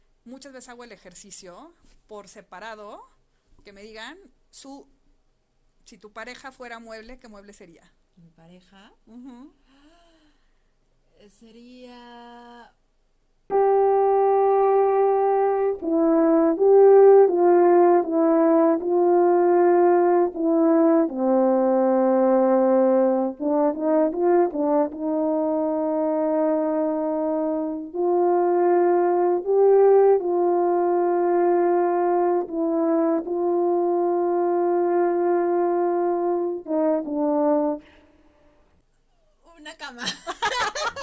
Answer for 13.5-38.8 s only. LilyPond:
\new Staff \with { instrumentName = "horn" } { \time 4/4 \tempo 4 = 79 g'2. e'4 | g'4 f'4 e'4 f'4~ | f'4 e'4 c'2~ | c'4 d'8 dis'8 f'8 d'8 dis'4~ |
dis'2. f'4~ | f'4 g'4 f'2~ | f'4 e'4 f'2~ | f'2~ f'8 dis'8 d'4 | }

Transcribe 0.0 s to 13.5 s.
muchas veces hago el ejercicio por separado, que me digan, su, si tu pareja fuera mueble, ¿qué mueble sería? Mi pareja sería